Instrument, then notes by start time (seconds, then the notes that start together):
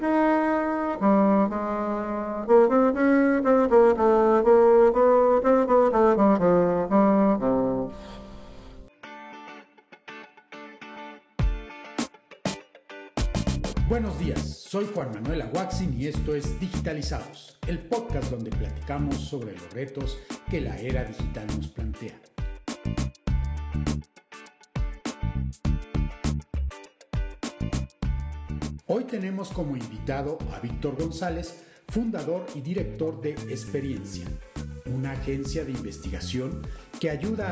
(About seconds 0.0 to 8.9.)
bassoon
0.00 D#4
1.00 G3
1.49 G#3
2.47 A#3
2.68 C4
2.93 C#4
3.44 C4
3.70 A#3
3.96 A3
4.43 A#3
4.92 B3
5.43 C4
5.66 B3
5.91 A3
6.16 G3
6.38 F3
6.89 G3
7.38 C3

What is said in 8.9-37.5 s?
Buenos días, soy Juan Manuel Aguaxin y esto es Digitalizados, el podcast donde platicamos sobre los retos que la era digital nos plantea. Hoy tenemos como invitado a Víctor González, fundador y director de Experiencia, una agencia de investigación que ayuda